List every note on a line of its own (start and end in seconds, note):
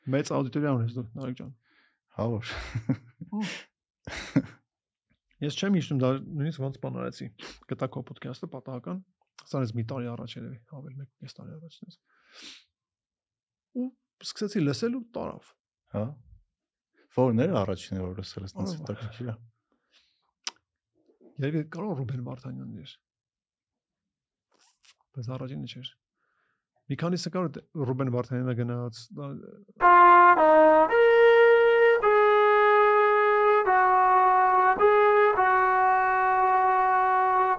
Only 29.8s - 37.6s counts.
29.82 30.37 F4
30.37 30.89 D#4
30.89 32.00 A#4
32.02 33.65 G#4
33.65 34.76 F#4
34.78 35.34 G#4
35.36 37.58 F#4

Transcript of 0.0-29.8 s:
Մեծ աուդիտորիա ունես դու, Նարեկ ջան։ Հա որ։ Ես չեմ հիշում դա նույնիսկ ոնց բան արեցի։ Գտա քո ոդքասթը պատահական, սրանից մի տարի առաջ երևի, ավել մեկ կես տարի առաջ դες։ Ու սկսեցի լսել ու տարավ։ Հա։ Որներ առաջինը որ լսել ես տենց հետաքրքիր է։ Երևի կարող Ռուբեն Վարդանյանն էր։ Բայց առաջինը չէր։ Մի քանիսը կար Ռուբեն Վարդանյանը գնաց